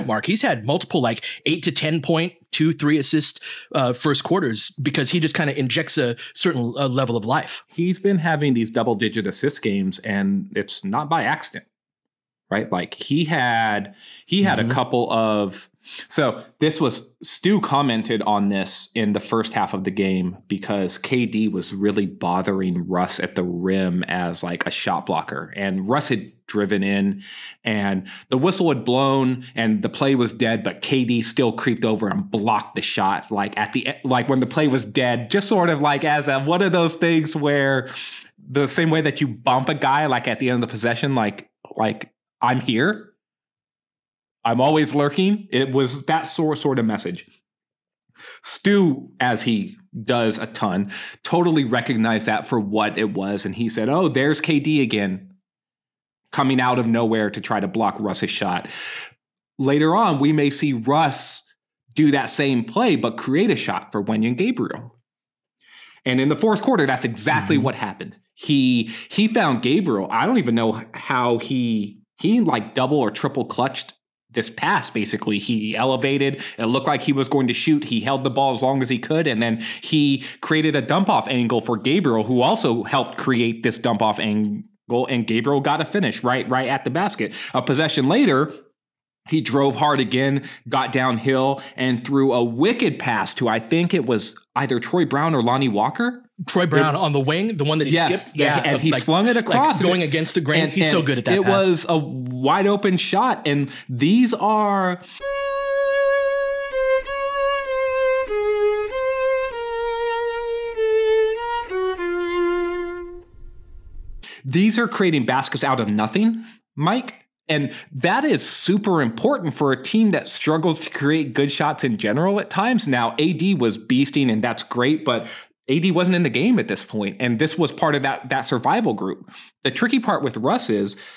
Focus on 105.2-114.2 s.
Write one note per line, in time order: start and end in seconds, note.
105.20 106.71 C#5
106.71 107.02 C5
107.06 107.65 C#5
107.65 108.27 C5
108.28 108.89 G#4
108.90 109.51 C5
109.51 110.74 A#4
110.74 111.35 A4
111.35 111.66 A#4
111.70 111.97 F#4
111.97 113.21 F4